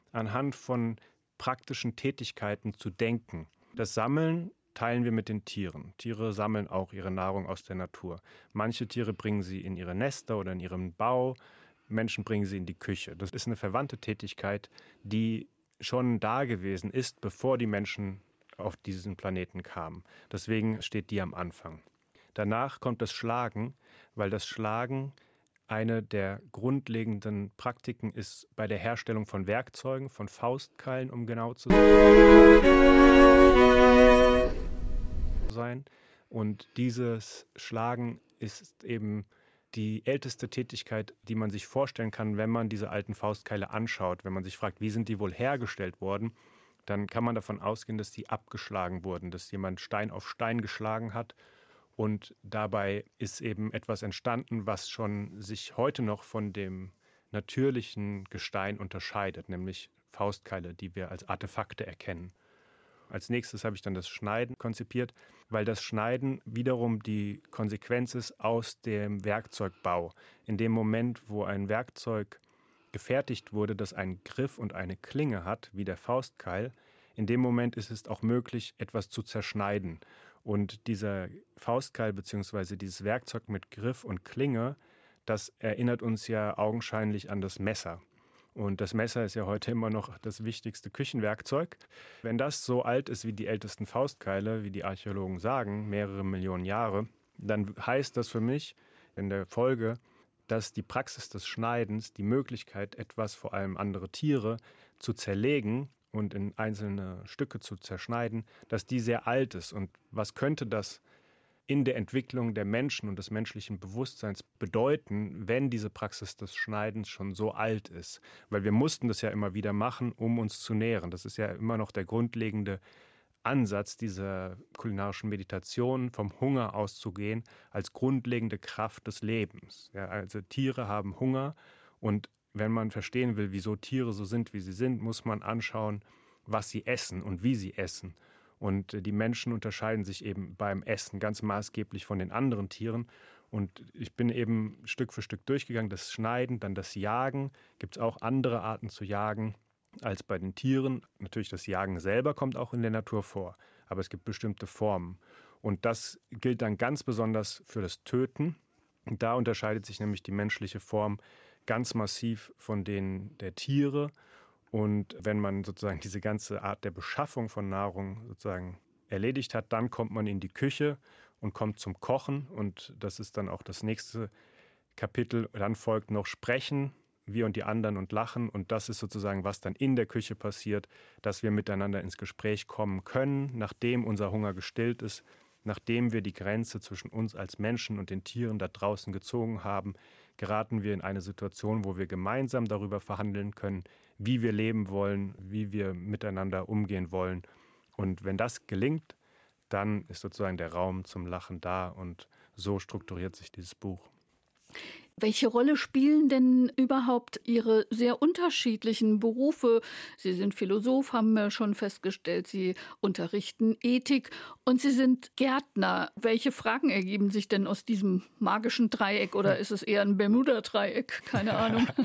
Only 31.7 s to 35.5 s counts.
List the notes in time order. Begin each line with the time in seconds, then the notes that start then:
31.70 G#3 D#4 G#4 B4
32.15 E4
32.61 A#3 C#4 F#4 C#5
33.52 B3 D#5